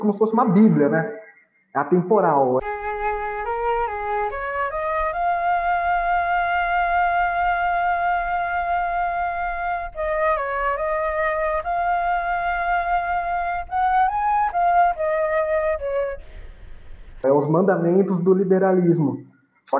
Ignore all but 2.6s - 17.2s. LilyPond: \new Staff \with { instrumentName = "flute" } { \time 4/4 \tempo 4 = 141 gis'2 ais'4 gis'4 | cis''4 dis''4 f''2~ | f''1~ | f''1~ |
f''4~ f''16 dis''4 cis''4 dis''8.~ | dis''4~ dis''16 f''2~ f''8.~ | f''2 fis''4 gis''4 | f''4 dis''2 cis''4 | }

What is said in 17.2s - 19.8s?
é os mandamentos do liberalismo. Só